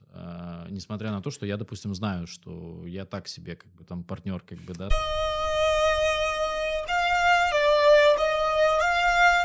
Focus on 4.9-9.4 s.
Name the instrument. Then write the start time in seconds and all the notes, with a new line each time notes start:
violin
4.90 D#5
6.87 F5
7.51 D5
8.17 D#5
8.80 F5